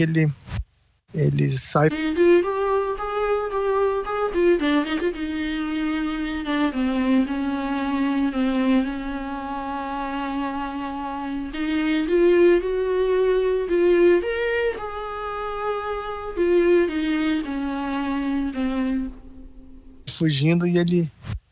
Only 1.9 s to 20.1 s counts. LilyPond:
\new Staff \with { instrumentName = "viola" } { \time 4/4 \tempo 4 = 112 dis'8 f'8 g'4 gis'4 g'4 | gis'8 f'8 d'8 dis'16 f'16 dis'2~ | dis'8 d'8 c'4 cis'2 | c'4 cis'2.~ |
cis'2 dis'4 f'4 | fis'2 f'4 ais'4 | gis'2. f'4 | dis'4 cis'2 c'4 | }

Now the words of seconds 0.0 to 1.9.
ele, ele sai